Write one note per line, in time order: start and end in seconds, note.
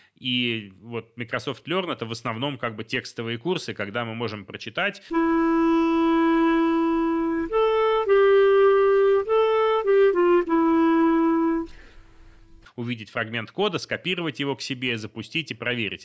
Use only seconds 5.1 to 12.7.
5.10 7.48 E4
7.48 8.06 A4
8.06 9.24 G4
9.25 9.84 A4
9.84 10.13 G4
10.13 10.42 F4
10.46 11.65 E4